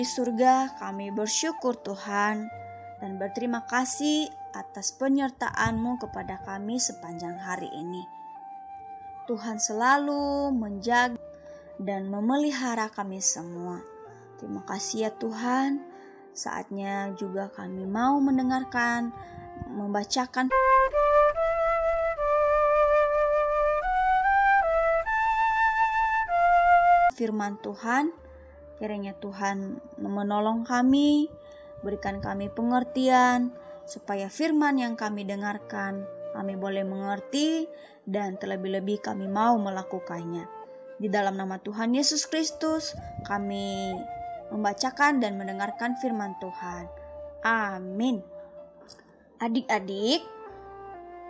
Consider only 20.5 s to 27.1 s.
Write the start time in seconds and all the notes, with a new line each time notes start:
20.50 C5
20.92 D5
21.34 E5
22.16 D5
23.81 F#5
24.23 G5
24.62 E5
25.04 A5
26.27 F5